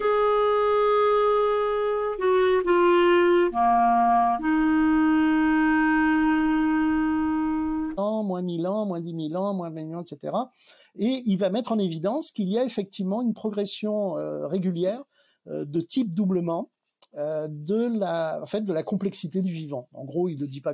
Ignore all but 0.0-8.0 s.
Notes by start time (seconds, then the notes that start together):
0.00 G#4
2.18 F#4
2.64 F4
3.51 A#3
4.39 D#4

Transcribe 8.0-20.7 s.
ans, moins 1000 ans, moins 10 000 ans, moins 20 ans, etc. Et il va mettre en évidence qu'il y a effectivement une progression euh, régulière euh, de type doublement euh, de la, en fait, de la complexité du vivant. En gros, il le dit pas